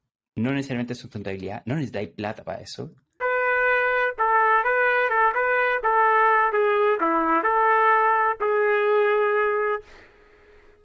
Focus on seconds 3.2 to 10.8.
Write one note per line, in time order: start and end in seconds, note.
3.20 4.14 B4
4.18 4.63 A4
4.63 5.09 B4
5.09 5.33 A4
5.34 5.81 B4
5.83 6.52 A4
6.52 6.99 G#4
7.00 7.43 E4
7.43 8.37 A4
8.40 9.82 G#4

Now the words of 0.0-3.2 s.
no necesariamente es sustentabilidad, no necesitáis plata para eso,